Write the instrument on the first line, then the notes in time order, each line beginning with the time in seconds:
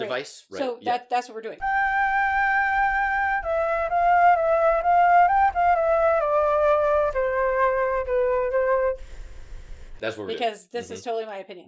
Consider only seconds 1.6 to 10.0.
flute
1.60 G5
3.43 E5
3.89 F5
4.35 E5
4.82 F5
5.27 G5
5.54 F5
5.75 E5
6.20 D5
7.13 C5
8.06 B4
8.51 C5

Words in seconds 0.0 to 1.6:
device. Right. So yeah. that that's what we're doing.